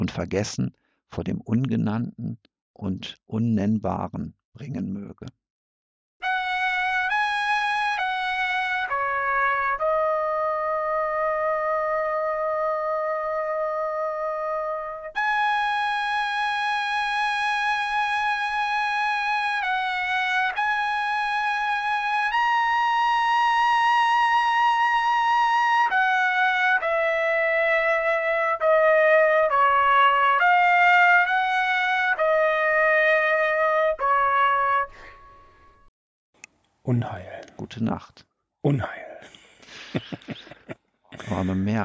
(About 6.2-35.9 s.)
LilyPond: \new Staff \with { instrumentName = "trumpet" } { \time 4/4 \tempo 4 = 67 fis''4 gis''4 fis''4 cis''4 | dis''1~ | dis''2 gis''2~ | gis''2. fis''4 |
gis''2 ais''2~ | ais''2 fis''4 e''4~ | e''4 dis''4 cis''4 f''4 | fis''4 dis''2 cis''4 | }